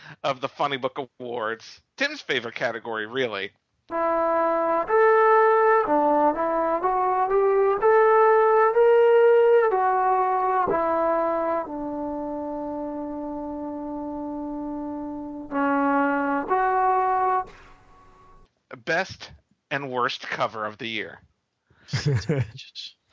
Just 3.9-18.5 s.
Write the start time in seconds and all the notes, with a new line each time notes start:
3.90 E4
4.88 A4
5.86 D4
6.34 E4
6.82 F#4
7.29 G4
7.81 A4
8.74 A#4
9.71 F#4
10.69 E4
11.65 D4
15.50 C#4
16.49 F#4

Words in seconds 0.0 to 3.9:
of the Funny Book Awards. Tim's favorite category, really.